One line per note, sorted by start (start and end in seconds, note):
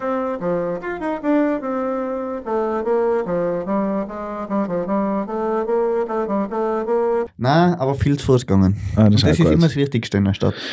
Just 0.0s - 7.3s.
0.00 0.38 C4
0.40 0.80 F3
0.81 1.00 F4
1.00 1.20 D#4
1.22 1.60 D4
1.60 2.41 C4
2.45 2.84 A3
2.84 3.24 A#3
3.25 3.65 F3
3.65 4.06 G3
4.07 4.48 G#3
4.48 4.67 G3
4.67 4.86 F3
4.86 5.26 G3
5.26 5.66 A3
5.66 6.06 A#3
6.07 6.27 A3
6.27 6.47 G3
6.49 6.85 A3
6.85 7.26 A#3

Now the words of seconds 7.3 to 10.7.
nein, aber viel zu Fuß gegangen. Ah, Und das das ist immer das Wichtigste in der Stadt.